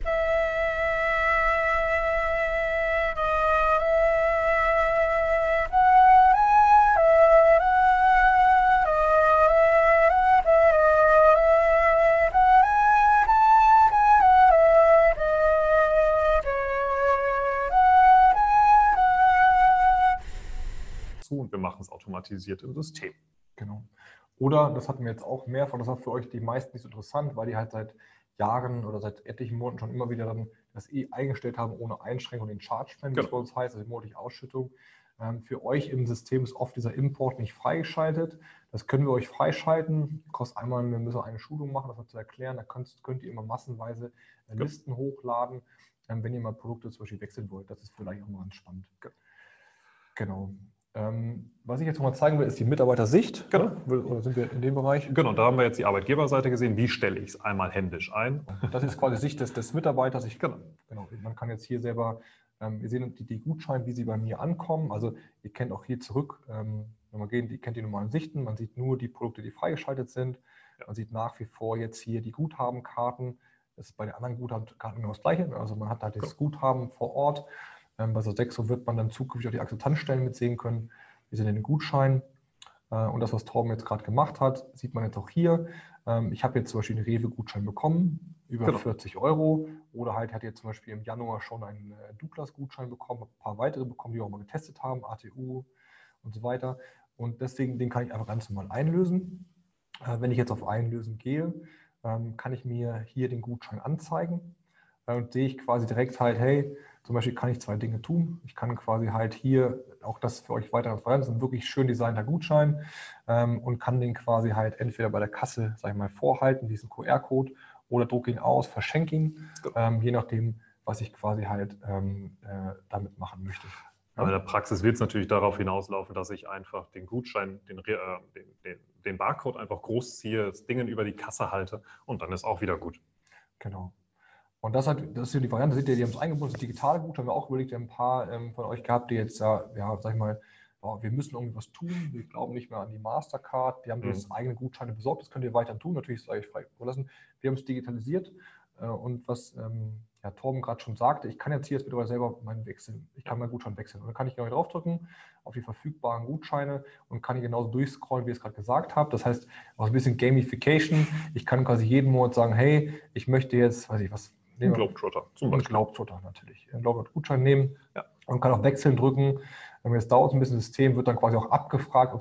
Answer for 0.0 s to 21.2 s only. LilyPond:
\new Staff \with { instrumentName = "flute" } { \time 4/4 \tempo 4 = 95 e''1~ | e''4 dis''4 e''2~ | e''4 fis''4 gis''4 e''4 | fis''2 dis''4 e''4 |
fis''8 e''8 dis''4 e''4. fis''8 | gis''4 a''4 gis''8 fis''8 e''4 | dis''2 cis''2 | fis''4 gis''4 fis''2 | }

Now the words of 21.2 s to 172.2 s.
zu und wir machen es automatisiert im System. Genau. Oder, das hatten wir jetzt auch mehrfach, das war für euch die meisten nicht so interessant, weil die halt seit Jahren oder seit etlichen Monaten schon immer wieder dann das eh eingestellt haben, ohne Einschränkung den Charge Plan, wie genau. es bei uns heißt, also die monatliche Ausschüttung. Ähm, für euch im System ist oft dieser Import nicht freigeschaltet. Das können wir euch freischalten. Kostet einmal, wir müssen eine Schulung machen, das zu erklären. Da könnt, könnt ihr immer massenweise äh, Listen hochladen wenn ihr mal Produkte zum Beispiel wechseln wollt. Das ist vielleicht auch mal ganz spannend. Genau. Ähm, was ich jetzt noch mal zeigen will, ist die Mitarbeitersicht. Genau. Oder sind wir in dem Bereich? Genau, da haben wir jetzt die Arbeitgeberseite gesehen. Wie stelle ich es einmal händisch ein? Das ist quasi Sicht des, des Mitarbeiters. Ich, genau. genau. Man kann jetzt hier selber, ähm, ihr seht die, die Gutscheine, wie sie bei mir ankommen. Also ihr kennt auch hier zurück, ähm, wenn man geht, ihr kennt die normalen Sichten. Man sieht nur die Produkte, die freigeschaltet sind. Man sieht nach wie vor jetzt hier die Guthabenkarten. Das ist bei den anderen Guthabenkarten genau das Gleiche. Also man hat halt das Guthaben vor Ort. Ähm, bei Sodexo wird man dann zukünftig auch die Akzeptanzstellen mitsehen können. Wir sind in den Gutschein. Äh, und das, was Torben jetzt gerade gemacht hat, sieht man jetzt auch hier. Ähm, ich habe jetzt zum Beispiel einen Rewe-Gutschein bekommen, über genau. 40 Euro. Oder halt hat jetzt zum Beispiel im Januar schon einen äh, Douglas-Gutschein bekommen, ein paar weitere bekommen, die wir auch mal getestet haben, ATU und so weiter. Und deswegen, den kann ich einfach ganz normal einlösen. Äh, wenn ich jetzt auf Einlösen gehe, kann ich mir hier den Gutschein anzeigen äh, und sehe ich quasi direkt halt, hey, zum Beispiel kann ich zwei Dinge tun. Ich kann quasi halt hier, auch das für euch weiter transparent, ist ein wirklich schön designter Gutschein ähm, und kann den quasi halt entweder bei der Kasse, sag ich mal, vorhalten, diesen QR-Code, oder drucke ihn aus, verschenke ihn, ähm, je nachdem, was ich quasi halt ähm, äh, damit machen möchte. Aber in der Praxis wird es natürlich darauf hinauslaufen, dass ich einfach den Gutschein, den, äh, den, den, den Barcode einfach groß ziehe, das Ding über die Kasse halte und dann ist auch wieder gut. Genau. Und das, hat, das ist ja die Variante, seht ihr, die haben es eingebunden, das digitale Gut, haben wir auch überlegt, wir haben ein paar ähm, von euch gehabt, die jetzt ja, ja, sag ich mal, oh, wir müssen irgendwie was tun, wir glauben nicht mehr an die Mastercard, die haben mhm. jetzt eigene Gutscheine besorgt, das könnt ihr weiter tun, natürlich ist es euch frei überlassen. Wir haben es digitalisiert äh, und was ähm, ja, Torben gerade schon sagte, ich kann jetzt hier jetzt mittlerweile selber meinen wechseln. Ich kann meinen Gutschein wechseln. Und dann kann ich genau draufdrücken auf die verfügbaren Gutscheine und kann hier genauso durchscrollen, wie ich es gerade gesagt habe. Das heißt, auch ein bisschen Gamification. Ich kann quasi jeden Monat sagen, hey, ich möchte jetzt, weiß ich was, nehmen. Globetrotter zum Beispiel. Globetrotter natürlich. Einen Globetrotter-Gutschein nehmen ja. und kann auch wechseln drücken. Jetzt dauert es ein bisschen, das System wird dann quasi auch abgefragt, ob